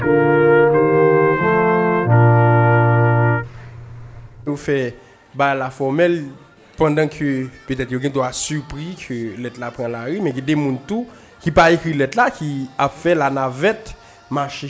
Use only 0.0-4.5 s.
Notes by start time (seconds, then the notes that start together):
0.00 D3 A#3 F4 A#4
0.70 D#3 G4 C5
1.38 F3 A3 F4
2.04 A#2 D4 A#4